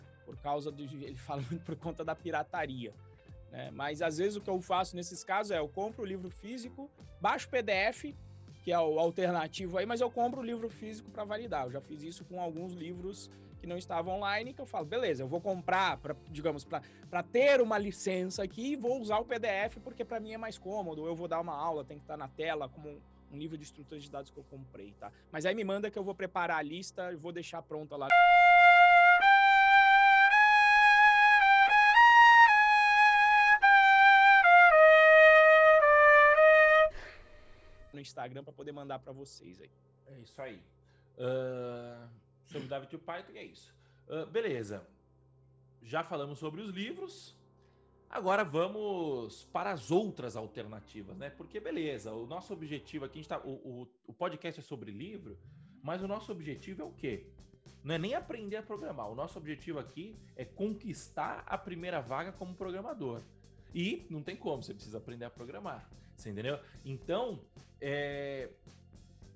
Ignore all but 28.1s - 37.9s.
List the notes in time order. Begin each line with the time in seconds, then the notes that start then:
28.10 F5
29.20 G5
30.30 G#5
31.41 G5
31.68 G#5
31.94 A#5
32.47 G#5
33.61 G5
34.43 F5
34.71 D#5
35.80 D5
36.35 D#5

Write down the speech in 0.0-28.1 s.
Por causa do. Ele fala muito por conta da pirataria. Né? Mas às vezes o que eu faço nesses casos é eu compro o livro físico, baixo o PDF, que é o alternativo aí, mas eu compro o livro físico para validar. Eu já fiz isso com alguns livros que não estavam online, que eu falo, beleza, eu vou comprar, pra, digamos, para ter uma licença aqui e vou usar o PDF porque para mim é mais cômodo. Eu vou dar uma aula, tem que estar tá na tela como um livro de estruturas de dados que eu comprei, tá? Mas aí me manda que eu vou preparar a lista e vou deixar pronta lá